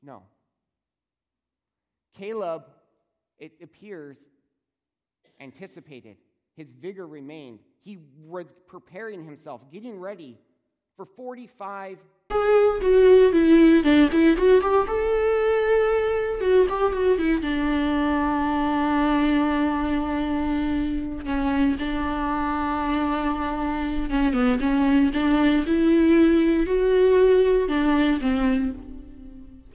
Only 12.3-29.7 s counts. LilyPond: \new Staff \with { instrumentName = "viola" } { \time 4/4 \tempo 4 = 117 gis'4 fis'4 e'4 d'8 e'8 | fis'8 g'8 a'2. | fis'8 g'8 fis'8 e'8 d'2~ | d'1~ |
d'4. cis'4 d'4.~ | d'2. cis'8 b8 | cis'4 d'4 e'2 | fis'2 d'4 c'4 | }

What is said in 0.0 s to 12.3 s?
No. Caleb, it appears, anticipated. His vigor remained. He was preparing himself, getting ready for 45